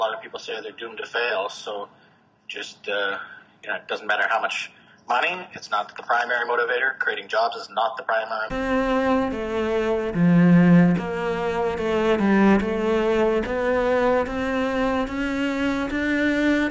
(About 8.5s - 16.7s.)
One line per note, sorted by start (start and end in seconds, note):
8.50 9.31 C4
9.31 10.13 A3
10.14 10.96 F3
10.97 11.78 A#3
11.78 12.19 A3
12.19 12.60 G3
12.60 13.42 A3
13.45 14.26 B3
14.26 15.07 C4
15.07 15.89 C#4
15.90 16.70 D4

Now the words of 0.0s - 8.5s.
lot of people say they're doomed to fail. So just uh, you know, it doesn't matter how much money. It's not the primary motivator. Creating jobs is not the primary